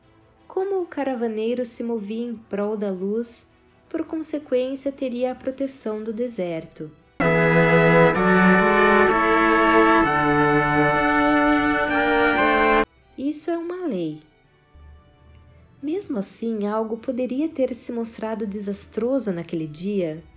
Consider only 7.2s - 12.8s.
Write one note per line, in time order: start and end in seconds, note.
7.20 8.14 E3
7.20 8.15 B3
7.20 8.15 G#4
7.20 8.14 E5
8.14 8.60 F#3
8.14 9.09 F#4
8.14 11.90 A4
8.14 9.08 D5
8.60 9.07 G#3
9.08 10.01 A3
9.08 10.04 E4
9.08 10.02 C#5
10.03 10.95 D3
10.03 12.84 D4
10.03 11.89 F#5
10.95 11.88 D4
11.88 12.34 A#3
11.88 12.37 A#4
11.88 12.83 G5
12.37 12.84 A3
12.37 12.83 C5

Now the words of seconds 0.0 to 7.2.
Como o caravaneiro se movia em prol da luz, por consequência teria a proteção do deserto.